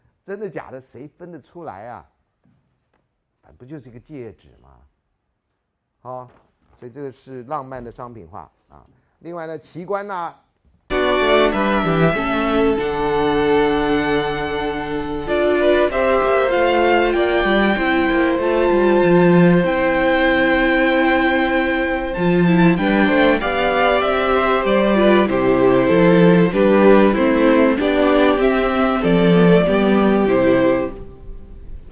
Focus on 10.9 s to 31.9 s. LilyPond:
<<
  \new Staff \with { instrumentName = "violin" } { \time 4/4 \tempo 4 = 96 d''4 e''2 fis''4~ | fis''2. d''4 | e''4 f''4 g''2 | a''2 g''2~ |
g''2 a''4 g''4 | f''4 e''4 d''4 c''4~ | c''4 b'4 c''4 d''4 | e''4 d''2 c''4 | }
  \new Staff \with { instrumentName = "violin" } { \time 4/4 fis'4 b'8 g'8 a'2~ | a'2.~ a'8 b'8 | c''2 d''4 c''4~ | c''1~ |
c''2. b'8 c''8 | d''4. c''4 b'8 g'4 | a'4 g'4 e'4 g'4~ | g'4 a'4 g'2 | }
  \new Staff \with { instrumentName = "viola" } { \time 4/4 d'2 cis'4 d'4~ | d'2. f'4 | g'4 f'2 e'4 | f'2 e'2~ |
e'2 f'8 e'8 d'4 | g'2~ g'8 f'8 e'4~ | e'4 d'4 c'4 d'4 | c'4. b16 a16 b4 e'4 | }
  \new Staff \with { instrumentName = "cello" } { \time 4/4 b8 a8 g8 e8 a4 d4~ | d2. d'4 | c'8 ais8 a4 ais8 g8 c'8 ais8 | a8 g8 f4 c'2~ |
c'2 f4 g8 a8 | b4 c'4 g4 c4 | f4 g4 a4 b4 | c'4 f4 g4 c4 | }
>>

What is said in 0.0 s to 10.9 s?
真的假的谁分得出来啊？不就是一个戒指吗？好，所以这个是浪漫的商品化啊。另外呢，奇观呢，